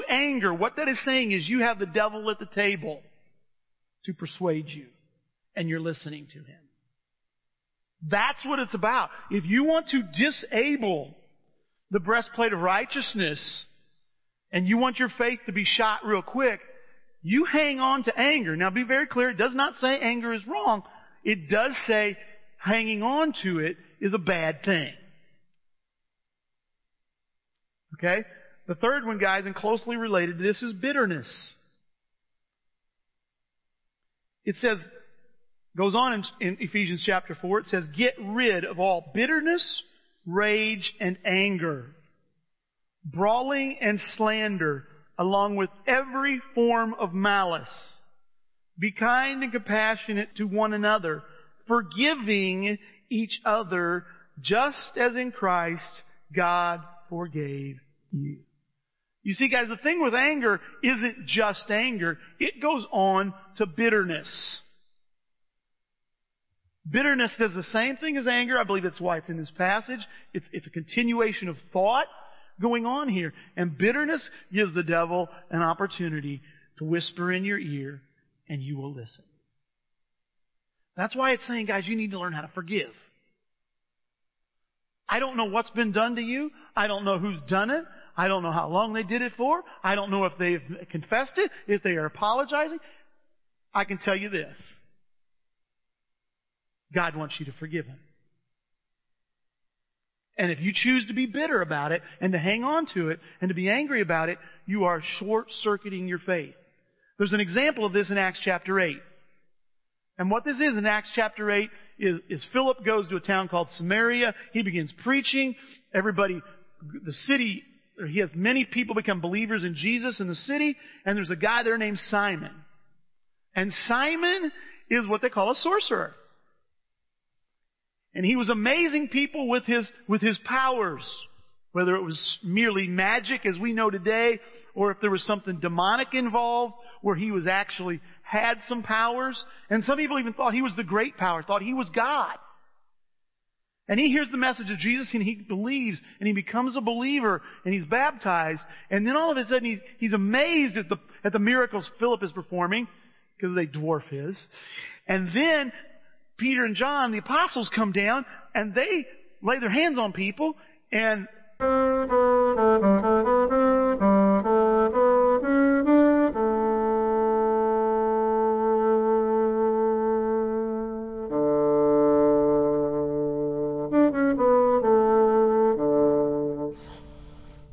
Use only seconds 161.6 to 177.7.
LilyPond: \new Staff \with { instrumentName = "bassoon" } { \time 4/4 \tempo 4 = 127 c'4 b4 a8 g8 a8 b8 | c'4 g4 a4 b4 | cis'4 d'4 a2~ | a1~ |
a1~ | a8 d2.~ d8~ | d2 d'8 cis'8 b4 | a2 d2 | }